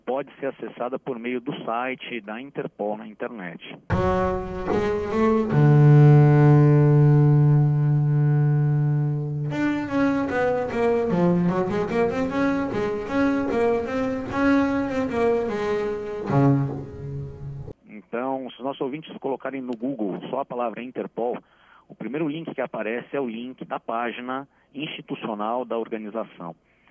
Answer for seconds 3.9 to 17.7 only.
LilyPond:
\new Staff \with { instrumentName = "double bass" } { \time 4/4 \tempo 4 = 150 fis2 gis4 a4 | d1~ | d1~ | d2 d'4 cis'4 |
b4 ais4 f4 fis8 gis8 | ais8 c'8 cis'4 gis4 cis'4 | ais4 c'4 cis'4. c'8 | ais4 gis2 cis4 | }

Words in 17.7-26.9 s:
Então, se os nossos ouvintes colocarem no Google só a palavra Interpol, o primeiro link que aparece é o link da página institucional da organização.